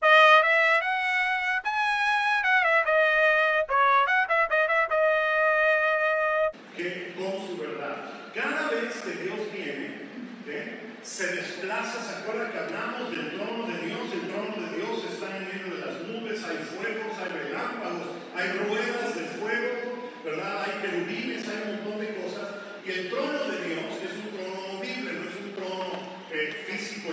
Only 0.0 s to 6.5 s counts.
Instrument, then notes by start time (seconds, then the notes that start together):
trumpet
0.01 D#5
0.42 E5
0.81 F#5
1.64 G#5
2.43 F#5
2.63 E5
2.85 D#5
3.68 C#5
4.06 F#5
4.29 E5
4.50 D#5
4.68 E5
4.90 D#5